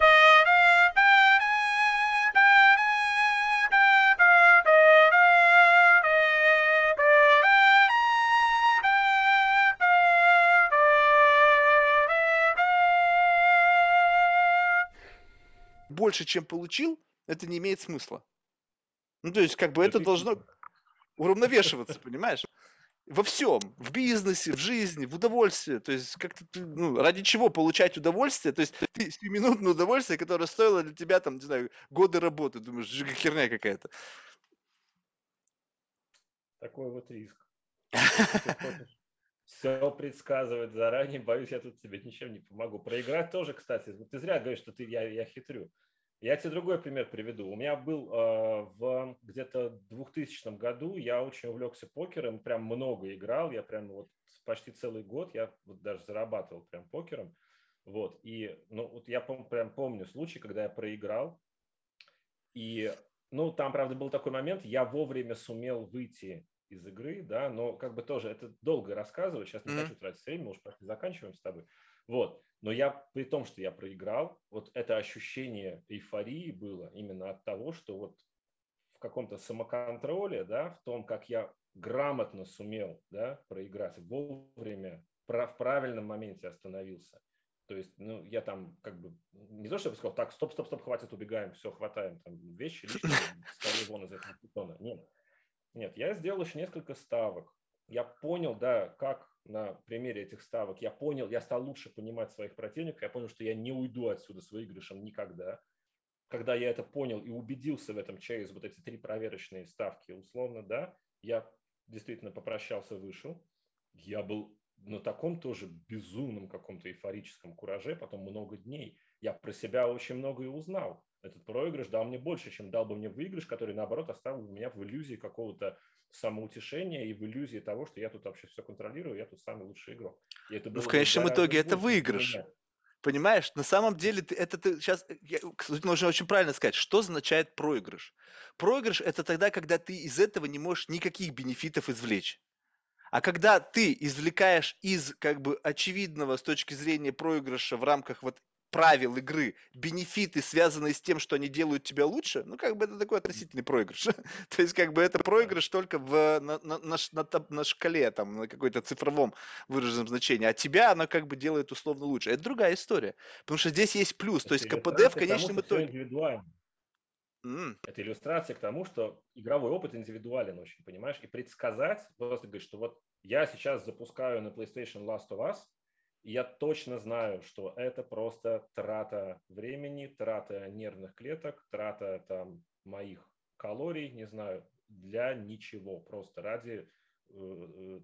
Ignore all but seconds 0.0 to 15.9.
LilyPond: \new Staff \with { instrumentName = "trumpet" } { \time 4/4 \tempo 4 = 129 dis''4 f''4 g''4 gis''4~ | gis''4 g''4 gis''2 | g''4 f''4 dis''4 f''4~ | f''4 dis''2 d''4 |
g''4 ais''2 g''4~ | g''4 f''2 d''4~ | d''2 e''4 f''4~ | f''1 | }